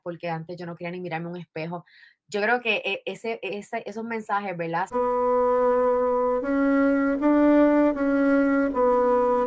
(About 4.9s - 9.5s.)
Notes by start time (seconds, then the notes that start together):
4.91 B3
6.41 C#4
7.20 D4
7.94 C#4
8.73 B3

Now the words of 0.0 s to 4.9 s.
porque antes yo no quería ni mirarme un espejo. Yo creo que e, ese, ese, esos mensajes, ¿verdad?